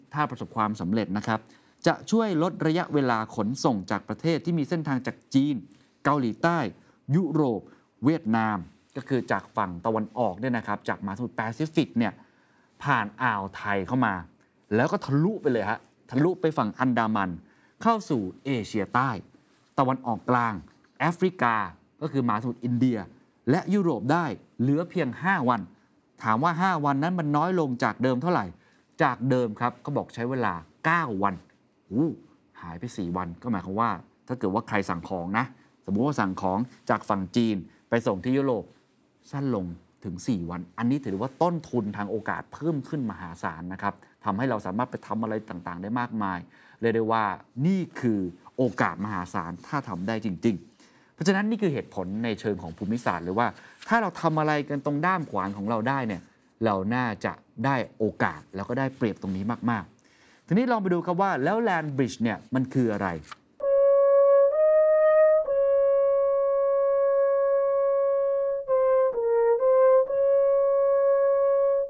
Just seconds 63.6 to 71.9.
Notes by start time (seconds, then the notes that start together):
63.60 C#5
64.51 D#5
65.45 C#5
68.67 C5
69.13 A#4
69.59 C5
70.07 C#5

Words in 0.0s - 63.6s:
ถ้าประสบความสำเร็จนะครับจะช่วยลดระยะเวลาขนส่งจากประเทศที่มีเส้นทางจากจีนเกาหลีใต้ยุโรปเวียดนามก็คือจากฝั่งตะวันออกเนี่ยนะครับ จากมหาสมุทรแปซิฟิกเนี่ยผ่านอ่าวไทยเข้ามาแล้วก็ทะลุไปเลยฮะทะลุไปฝั่งอันดามันเข้าสู่เอเชียใต้ตะวันออกกลางแอฟริกาก็คือมหาสมุทรอินเดียและยุโรปได้ เหลือเพียง 5 วัน ถามว่า 5 วันนั้นมันน้อยลงจากเดิมเท่าไหร่ จากเดิมครับเขาบอกใช้เวลา 9 วัน อู้ หายไป 4 วันก็หมายความว่า ถ้าเกิดว่าใครสั่งของนะสมมุติว่าสั่งของจากฝั่งจีนไปส่งที่ยุโรปสั้นลง ถึง 4 วัน อันนี้ถือว่าต้นทุนทางโอกาสเพิ่มขึ้นมหาศาลนะครับทำให้เราสามารถไปทำอะไรต่างๆ ได้มากมาย เรียกได้ว่านี่คือโอกาสมหาศาลถ้าทำได้จริง ๆเพราะฉะนั้นนี่คือเหตุผลในเชิงของภูมิศาสตร์เลยว่าถ้าเราทำอะไรกันตรงด้ามขวานของเราได้เนี่ยเราน่าจะได้โอกาสแล้วก็ได้เปรียบตรงนี้มากๆ ทีนี้ลองไปดูครับว่าแล้วแลนบริดจ์เนี่ยมันคืออะไร